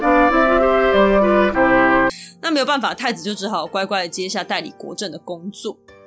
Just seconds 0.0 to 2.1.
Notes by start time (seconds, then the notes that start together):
0.00 B3 D4 D5 F5
0.29 C4 E4 E5
0.47 F4
0.59 G4 C5
0.92 G3 D5
1.20 F4 B4
1.51 C3 E4 G4 C5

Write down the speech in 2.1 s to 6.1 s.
那没有办法，太子就只好乖乖的接下代理国政的工作。